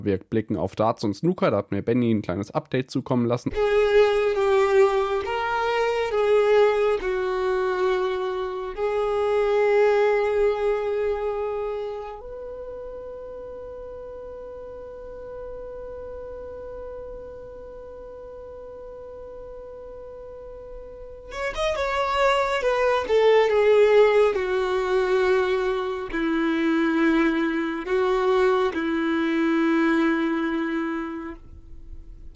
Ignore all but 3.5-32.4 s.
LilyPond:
\new Staff \with { instrumentName = "violin" } { \time 4/4 \tempo 4 = 69 gis'4 g'4 ais'4 gis'4 | fis'2 gis'2~ | gis'2 b'2~ | b'1~ |
b'1~ | b'8 cis''16 dis''16 cis''4 b'8 a'8 gis'4 | fis'2 e'2 | fis'4 e'2. | }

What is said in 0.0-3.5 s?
Wir blicken auf Darts und Snooker. Da hat mir Benny ein kleines Update zukommen lassen.